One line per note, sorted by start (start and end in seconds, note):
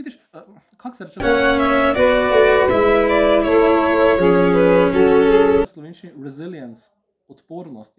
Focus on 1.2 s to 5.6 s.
1.20 1.97 A#3
1.20 1.94 C#4
1.20 1.94 C#5
1.20 1.58 F#5
1.58 1.93 E5
1.93 2.30 B3
1.93 2.68 F#4
1.93 3.44 B4
1.93 2.68 D5
2.30 2.67 A3
2.69 3.44 G#3
2.69 4.19 E4
2.69 3.06 E5
3.09 3.43 D5
3.43 4.17 A3
3.43 4.17 A4
3.43 4.53 C#5
4.17 4.91 F3
4.17 5.65 C#4
4.17 4.91 G#4
4.53 4.90 B4
4.91 5.65 F#3
4.91 5.27 F#4
4.91 5.65 A4
5.27 5.64 G#4